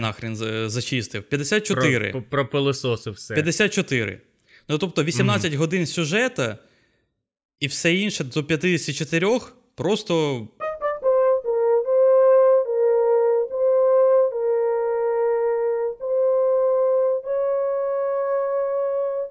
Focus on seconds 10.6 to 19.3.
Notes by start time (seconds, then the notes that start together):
10.60 D#5
10.80 D5
11.02 C5
11.44 A#4
11.85 C5
12.65 A#4
13.50 C5
14.31 A#4
16.00 C5
17.23 C#5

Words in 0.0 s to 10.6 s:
нахрен зачистив, 54. Про, про пилососи все. 54. Ну тобто 18 mm. годин сюжета і все інше до 54 просто,